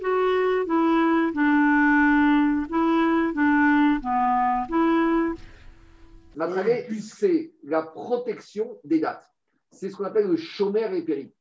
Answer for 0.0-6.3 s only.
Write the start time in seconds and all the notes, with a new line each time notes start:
0.00 F#4
0.65 E4
1.33 D4
2.69 E4
3.33 D4
4.00 B3
4.68 E4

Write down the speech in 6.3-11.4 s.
Matralé, c'est la protection des dates. C'est ce qu'on appelle le Shomer et péri.